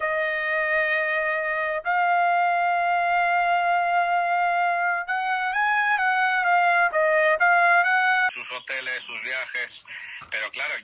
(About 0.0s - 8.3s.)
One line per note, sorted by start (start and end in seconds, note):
0.00 1.83 D#5
1.84 5.07 F5
5.07 5.53 F#5
5.53 5.98 G#5
5.98 6.44 F#5
6.44 6.90 F5
6.91 7.38 D#5
7.39 7.84 F5
7.84 8.29 F#5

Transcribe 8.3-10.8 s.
sus hoteles, sus viajes, pero claro,